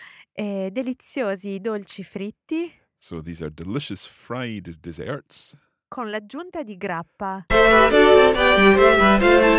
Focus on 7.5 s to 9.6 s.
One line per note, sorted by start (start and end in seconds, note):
7.50 7.90 A3
7.50 7.70 A4
7.50 7.70 C5
7.50 7.90 E5
7.70 7.91 G4
7.70 7.91 B4
7.90 8.12 D4
7.90 8.34 F#4
7.90 8.33 A4
7.90 8.33 D5
8.15 8.35 C4
8.34 8.56 B3
8.34 9.20 G4
8.34 8.73 D5
8.34 8.77 G5
8.56 8.77 G3
8.73 8.99 A3
8.73 8.95 C5
8.73 9.20 E5
8.99 9.21 G3
8.99 9.19 B4
9.19 9.59 A3
9.19 9.41 F4
9.19 9.59 C5
9.19 9.41 F5
9.41 9.59 E4
9.41 9.59 A5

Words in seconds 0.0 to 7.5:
E deliziosi dolci fritti So these are delicious fried desserts con l'aggiunta di grappa.